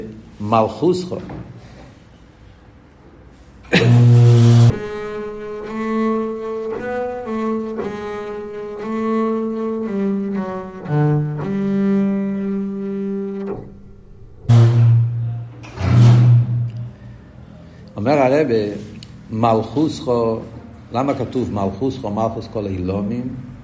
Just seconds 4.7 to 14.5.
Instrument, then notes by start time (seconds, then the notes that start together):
double bass
4.70 G#3
5.68 A3
6.79 B3
7.26 A3
7.81 G#3
8.83 A3
9.86 G3
10.35 F#3
10.87 D3
11.41 G3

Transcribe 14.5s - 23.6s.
אומר הרב, מלכוסכו, למה כתוב מלכוסכו, מלכוס כל אילומים,